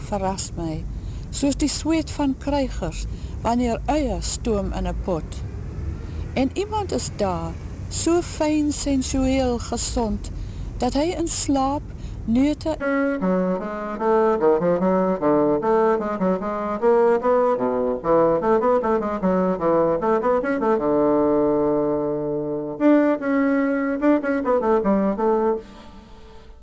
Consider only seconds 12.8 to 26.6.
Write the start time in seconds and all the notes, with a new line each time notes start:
12.80 C#4
13.20 F#3
13.59 G#3
13.98 A3
14.39 D#3
14.59 F3
14.79 F#3
15.19 D3
15.61 A3
15.98 G#3
16.19 F#3
16.40 G#3
16.80 A#3
17.20 B3
17.57 B2
18.02 E3
18.41 A3
18.60 B3
18.82 A3
18.99 G#3
19.21 F#3
19.58 E3
20.01 A3
20.21 B3
20.42 C#4
20.60 A3
20.77 D3
22.78 D4
23.19 C#4
24.00 D4
24.22 C#4
24.44 B3
24.60 A3
24.83 G3
25.16 A3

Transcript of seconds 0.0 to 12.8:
verras my, soos die zweet van krijgers, wanneer uie stoom in een pot. En iemand is daar, so fijn sensueel gezond, dat hy in slaap neute